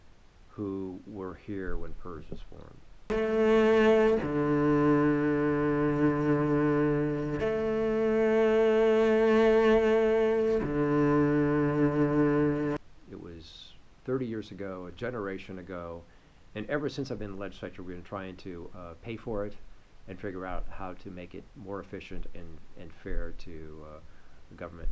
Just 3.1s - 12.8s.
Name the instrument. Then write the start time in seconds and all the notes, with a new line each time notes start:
cello
3.10 A3
4.22 D3
7.40 A3
10.62 D3